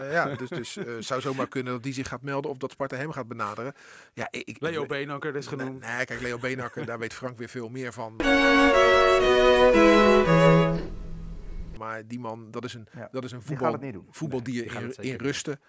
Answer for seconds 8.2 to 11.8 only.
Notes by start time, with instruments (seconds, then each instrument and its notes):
8.20 cello A#3, viola C#4, violin C#5 F#5
8.72 viola F#4, violin E5
9.20 violin B4 D#5
9.26 cello B3
9.72 cello G#3, viola E4, violin E5
10.01 viola F#4
10.25 cello E3, viola G#4, violin C#5